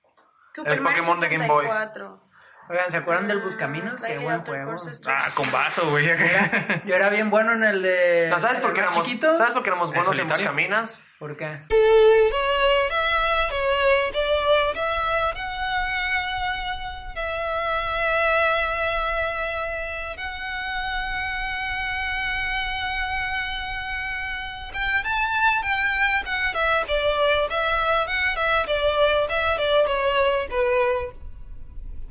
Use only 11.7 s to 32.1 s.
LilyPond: \new Staff \with { instrumentName = "violin" } { \time 4/4 \tempo 4 = 99 a'4 cis''4 e''4 cis''4 | d''4 e''4 fis''2~ | fis''4 e''2.~ | e''2 fis''2~ |
fis''1~ | fis''4. g''8 a''4 g''4 | fis''8 e''8 d''4 e''4 fis''8 e''8 | d''4 e''8 d''8 cis''4 b'4 | }